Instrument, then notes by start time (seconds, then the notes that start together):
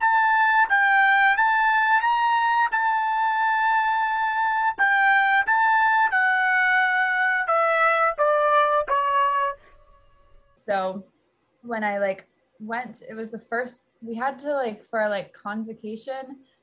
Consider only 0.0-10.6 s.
trumpet
0.00 A5
0.69 G5
1.37 A5
2.01 A#5
2.71 A5
4.78 G5
5.46 A5
6.11 F#5
7.47 E5
8.18 D5
8.88 C#5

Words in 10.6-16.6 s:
So when I like went, it was the first we had to like for like convocation